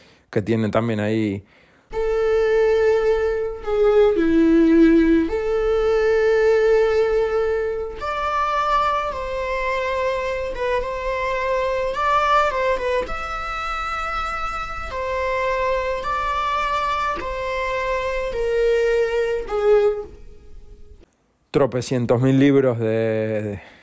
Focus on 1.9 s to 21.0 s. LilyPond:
\new Staff \with { instrumentName = "viola" } { \time 4/4 \tempo 4 = 106 a'2. gis'4 | e'2 a'2~ | a'2~ a'8. d''4~ d''16~ | d''8. c''2~ c''8 b'8 c''16~ |
c''4.~ c''16 d''4 c''8 b'8 e''16~ | e''2. c''4~ | c''4 d''2 c''4~ | c''4 ais'2 gis'4 | }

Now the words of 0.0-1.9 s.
que tienen también ahí